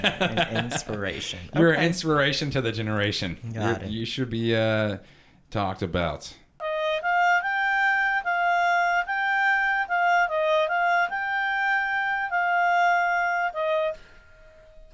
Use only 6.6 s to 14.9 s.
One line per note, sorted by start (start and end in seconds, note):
6.60 7.01 D#5
7.01 7.41 F5
7.41 8.23 G5
8.24 9.05 F5
9.05 9.87 G5
9.87 10.28 F5
10.28 10.68 D#5
10.68 11.09 F5
11.09 12.30 G5
12.30 13.52 F5
13.53 13.93 D#5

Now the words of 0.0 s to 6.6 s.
An inspiration. You're an inspiration to the generation. Got You're- it. You should be uh, talked about,